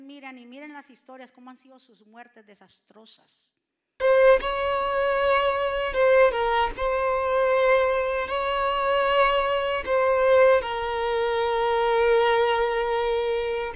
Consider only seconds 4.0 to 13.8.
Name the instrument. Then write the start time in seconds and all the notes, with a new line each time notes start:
violin
4.00 C5
4.41 C#5
5.93 C5
6.31 A#4
6.76 C5
8.28 C#5
9.85 C5
10.61 A#4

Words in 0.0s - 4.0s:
miran y miren las historias, cómo han sido sus muertes desastrosas.